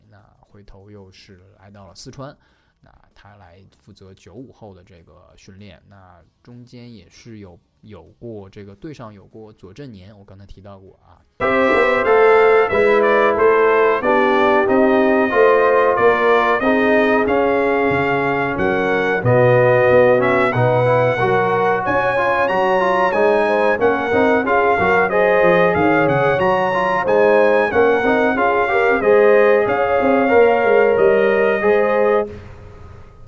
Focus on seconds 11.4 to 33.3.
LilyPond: <<
  \new Staff \with { instrumentName = "trumpet" } { \time 4/4 \tempo 4 = 92 e''4 f''4 e''8 d''8 c''4 | d''4 dis''2 d''4 | dis''4 f''2 fis''4 | dis''4. e''8 fis''2 |
gis''4 ais''4 gis''4 fis''4 | f''4 dis''4 f''8 fis''8 ais''4 | gis''4 fis''4 f''4 dis''4 | f''2 dis''2 | }
  \new Staff \with { instrumentName = "horn" } { \time 4/4 c''2 b'4 a'4 | g'2 c''4 ais'4 | gis'2. ais'4 | fis'2 b'4 ais'4 |
cis''2~ cis''8 c''8 ais'4 | gis'8 ais'8 c''4 cis''2 | c''4 ais'4 gis'8 ais'8 c''4 | cis''2. c''4 | }
  \new Staff \with { instrumentName = "trombone" } { \time 4/4 g'4 a'4 e'2 | d'4 dis'4 f'2 | dis'4 cis'2. | b4. cis'8 dis'8 e'8 fis'4~ |
fis'8 f'8 fis'8 f'8 dis'4 cis'8 dis'8 | f'8 fis'8 gis'2 fis'8 f'8 | dis'4 cis'8 dis'8 f'8 g'8 gis'4~ | gis'4 ais'2 gis'4 | }
  \new Staff \with { instrumentName = "tuba" } { \time 4/4 c'8 b8 a4 gis4 a4 | b4 c'4 a4 ais4 | c'4 cis'4 cis4 fis4 | b,4 b4 b,4 fis4 |
cis'4 fis4 gis4 ais8 c'8 | cis'8 fis4 f8 dis8 cis8 fis4 | gis4 ais8 c'8 cis'4 gis4 | cis'8 c'8 ais8 gis8 g4 gis4 | }
>>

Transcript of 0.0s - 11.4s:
那回头又是来到了四川，那他来负责九五后的这个训练。那中间也是有有过这个队上有过左正年，我刚才提到过啊，